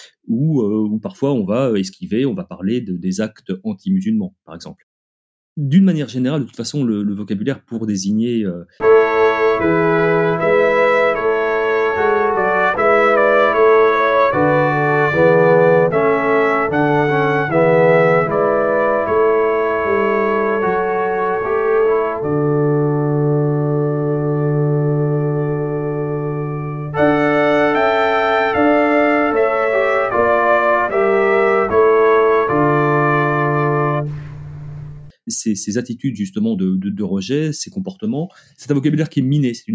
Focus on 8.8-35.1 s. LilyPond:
<<
  \new Staff \with { instrumentName = "trumpet" } { \time 4/4 \tempo 4 = 76 cis''4 b'4 e''4 cis''4~ | cis''8 d''8 e''8 d''8 cis''4 d''4~ | d''4 e''4 fis''4 e''4 | d''4 cis''2.~ |
cis''4 d''2.~ | d''2. fis''4 | g''4 f''4 e''4 d''4 | e''4 cis''4 d''2 | }
  \new Staff \with { instrumentName = "horn" } { \time 4/4 a'4 gis'4 b'4 a'4~ | a'4 b'4 a'8 cis''8 b'8 a'8 | gis'4 a'2 gis'4 | b'4 a'2.~ |
a'1~ | a'2. d''4 | e''4 d''4 cis''4 d''4 | ais'4 a'2. | }
  \new Staff \with { instrumentName = "trombone" } { \time 4/4 e'1 | fis'4 e'2 fis'4 | b4 cis'4 d'8 cis'8 b4 | e'2. fis'4 |
g'8 e'8 fis'2.~ | fis'2. a'4~ | a'2~ a'8 g'8 f'4 | g'4 e'4 f'2 | }
  \new Staff \with { instrumentName = "tuba" } { \time 4/4 a4 e4 gis4 a4 | gis8 fis8 gis4 a4 d4 | e4 a4 d4 e4 | gis4 a4 g4 fis4 |
a4 d2.~ | d2. d'4 | cis'4 d'4 a4 ais4 | g4 a4 d2 | }
>>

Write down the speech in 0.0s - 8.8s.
ou, ou parfois on va esquiver, on va parler de, des actes anti-musulmans, par exemple d'une manière générale, de toute façon, le, vocabulaire pour désigner euh,